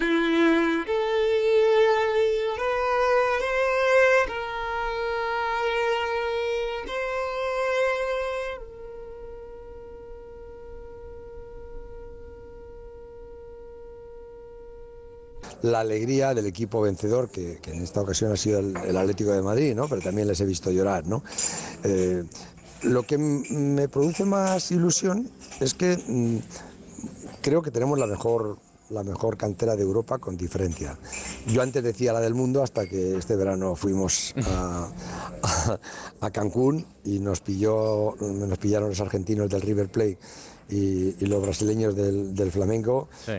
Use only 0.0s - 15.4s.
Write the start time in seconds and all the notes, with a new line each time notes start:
0.00 E4
0.86 A4
2.57 B4
3.41 C5
4.27 A#4
6.87 C5
8.57 A#4